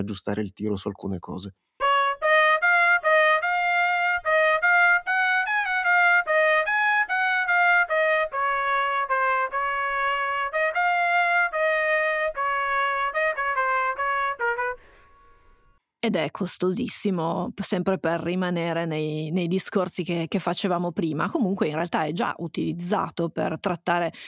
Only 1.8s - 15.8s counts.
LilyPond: \new Staff \with { instrumentName = "trumpet" } { \time 4/4 \tempo 4 = 148 cis''4 dis''4 f''4 dis''4 | f''2 dis''4 f''4 | fis''4 gis''8 fis''8 f''4 dis''4 | gis''4 fis''4 f''4 dis''4 |
cis''2 c''4 cis''4~ | cis''4. dis''8 f''2 | dis''2 cis''2 | dis''8 cis''8 c''4 cis''4 ais'8 b'8 | }